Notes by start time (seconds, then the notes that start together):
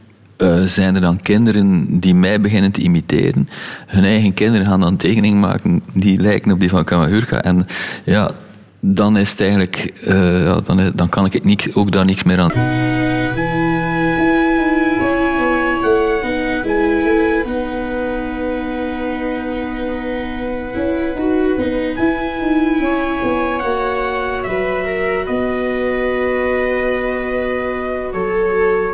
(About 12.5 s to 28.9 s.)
12.50 B2 D#4 B4 F#5
13.33 E3 E4 G#5
14.17 E4
14.56 D#4
14.99 C#4 C#5
15.38 B3
15.82 A3 F#5
16.22 B3 D#4 B4
16.63 G#3 E4 G#5
17.04 A3
17.44 B3 D#4 F#5
20.73 C#4 E4
21.15 D#4 F#4
21.57 B3 D#4
21.95 E4 G#5
22.39 D#4
22.79 C#4 C#5
23.22 B3
23.59 A#3 F#4 F#5
24.43 F#3 B4 E5
24.84 A#4
25.25 B3 B4 D#5
28.12 F#3 A4 C#5